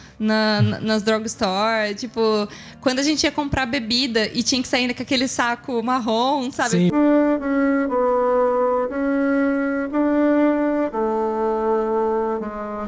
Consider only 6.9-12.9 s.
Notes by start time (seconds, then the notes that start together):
6.90 D4
7.39 C#4
7.89 B3
8.89 C#4
9.91 D4
10.91 A3
12.40 G#3